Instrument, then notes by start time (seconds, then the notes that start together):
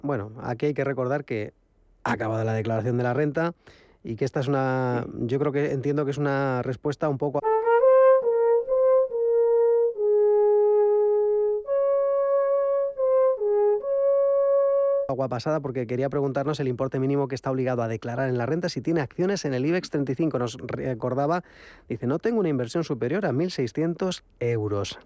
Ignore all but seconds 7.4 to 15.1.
horn
7.42 A4
7.63 A#4
7.80 C5
8.23 A#4
8.67 C5
9.10 A#4
9.95 G#4
11.64 C#5
12.96 C5
13.37 G#4
13.80 C#5